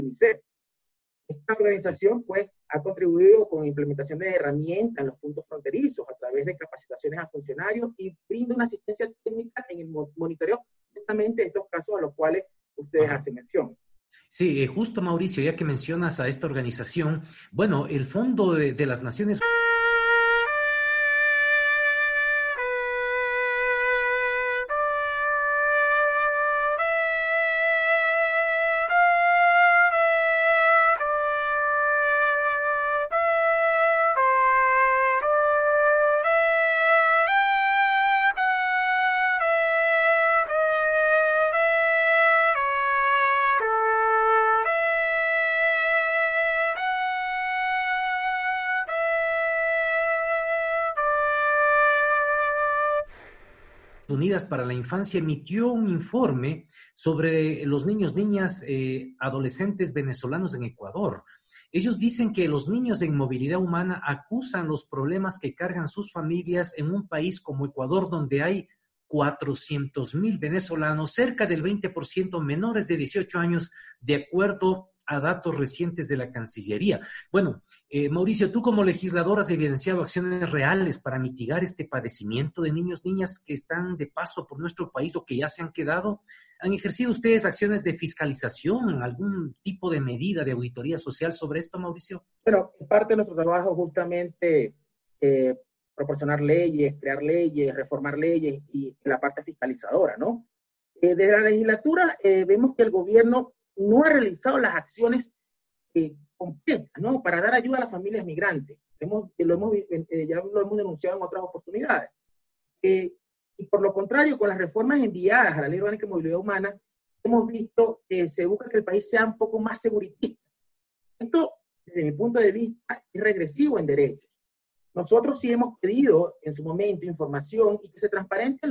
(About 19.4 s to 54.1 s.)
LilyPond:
\new Staff \with { instrumentName = "trumpet" } { \time 4/4 \tempo 4 = 57 ais'4 d''2 b'4~ | b'4 d''2 e''4~ | e''4 f''4 e''4 d''4~ | d''4 e''4 c''4 d''4 |
e''4 g''4 fis''4 e''4 | dis''4 e''4 cis''4 a'4 | e''2 fis''2 | e''2 d''2 | }